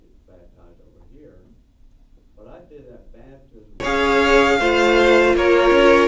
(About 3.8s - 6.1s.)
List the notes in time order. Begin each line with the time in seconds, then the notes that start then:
3.80 C#4 G#4 C#5 F5
4.59 A3 F4 C5
5.34 A#3 A#4 C#5
5.70 C#4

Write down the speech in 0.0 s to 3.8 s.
get baptized over here. But I did that baptism